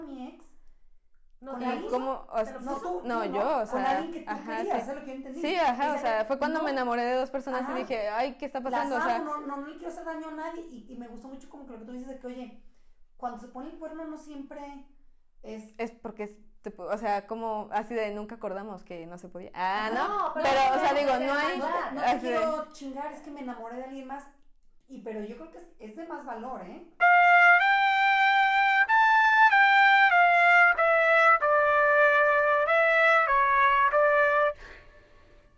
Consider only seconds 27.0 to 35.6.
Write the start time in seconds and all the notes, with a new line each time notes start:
27.00 F5
27.59 G5
28.87 A5
29.50 G5
30.10 F5
30.76 E5
31.41 D5
32.66 E5
33.27 C#5
33.92 D5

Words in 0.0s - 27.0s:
a mi ex. No, Con ¿Cómo? puso- O sea, No, tú, No, yo, o Con sea, alguien que tú ajá, querías, sí. lo que yo entendí. Sí, ajá, o sea, fue cuando no, me enamoré de dos personas Ajá. y dije, ay, ¿qué está pasando? Las O sea, no, no, no le quiero hacer daño a nadie. Y, y me gustó mucho como que lo que tú dices de que, oye, cuando se pone el cuerno no siempre es... es porque, es- te- o sea, como así de nunca acordamos que no se podía. Ah, no, No, pero, pero- o sea, digo, no hay... No te, no te así de- quiero chingar, es que me enamoré de alguien más. Y pero yo creo que es, es de más valor, ¿eh?